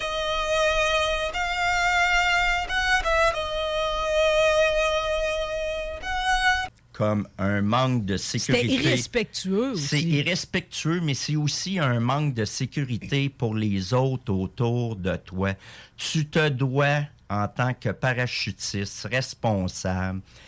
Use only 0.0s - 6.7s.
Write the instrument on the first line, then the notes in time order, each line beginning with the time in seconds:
violin
0.00 D#5
1.33 F5
2.68 F#5
3.03 E5
3.33 D#5
6.02 F#5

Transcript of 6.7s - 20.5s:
comme un manque de sécurité. C'était irrespectueux C'est aussi. irrespectueux, mais c'est aussi un manque de sécurité pour les autres autour de toi. Tu te dois, en tant que parachutiste responsable,